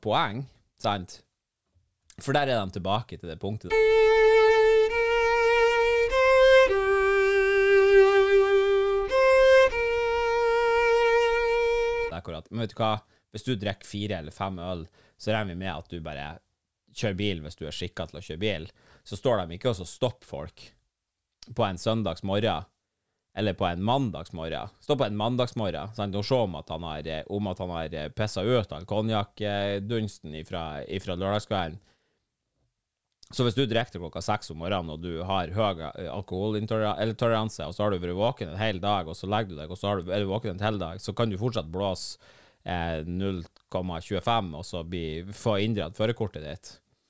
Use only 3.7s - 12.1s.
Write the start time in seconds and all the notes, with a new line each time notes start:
3.70 A4
4.89 A#4
6.10 C5
6.68 G4
9.09 C5
9.70 A#4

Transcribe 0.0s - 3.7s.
poeng, sant? For der er de tilbake til det punktet